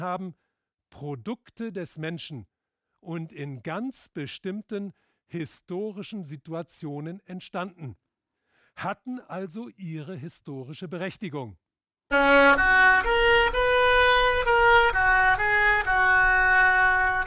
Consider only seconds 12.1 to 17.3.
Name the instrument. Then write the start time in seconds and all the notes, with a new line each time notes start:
oboe
12.11 C#4
12.56 F#4
13.04 A#4
13.53 B4
14.45 A#4
14.93 F#4
15.37 G#4
15.85 F#4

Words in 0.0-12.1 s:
haben, Produkte des Menschen und in ganz bestimmten historischen Situationen entstanden, hatten also ihre historische Berechtigung.